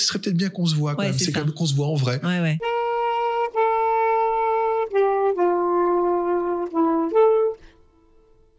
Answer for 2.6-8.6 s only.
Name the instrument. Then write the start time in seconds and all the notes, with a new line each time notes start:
saxophone
2.60 A#4
3.53 A4
4.90 G4
5.34 F4
6.70 E4
7.11 A4